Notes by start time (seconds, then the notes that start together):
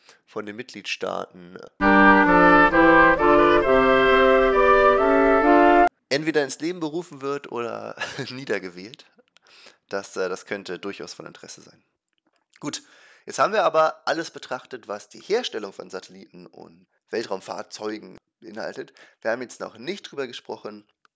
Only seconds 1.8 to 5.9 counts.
1.80 G3 D4 G4 A#4
2.25 F3 A4 D5
2.69 E3 E4 G4 C5
3.16 D3 F4 A4 D5
3.37 B4
3.60 C3 G4 C5 E5
4.09 C4
4.51 B3 D5
4.97 C#4 A4 E5
5.41 D4 F4 F5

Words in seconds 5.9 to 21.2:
entweder ins Leben berufen wird oder niedergewählt. Das, äh, das könnte durchaus von Interesse sein. Gut, jetzt haben wir aber alles betrachtet, was die Herstellung von Satelliten und Weltraumfahrzeugen beinhaltet. Wir haben jetzt noch nicht drüber gesprochen,